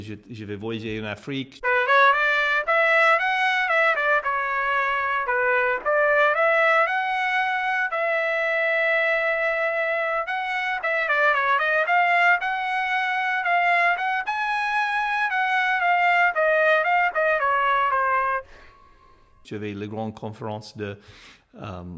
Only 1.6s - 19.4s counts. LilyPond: \new Staff \with { instrumentName = "trumpet" } { \time 4/4 \tempo 4 = 114 b'8 cis''8 d''4 e''4 fis''4 | e''8 d''8 cis''2 b'4 | d''4 e''4 fis''2 | e''1~ |
e''8 fis''4 e''8 d''8 cis''8 dis''8 f''8~ | f''8 fis''2 f''4 fis''8 | gis''2 fis''4 f''4 | dis''4 f''8 dis''8 cis''4 c''4 | }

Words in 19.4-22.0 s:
Je vais à la grande conférence de euh,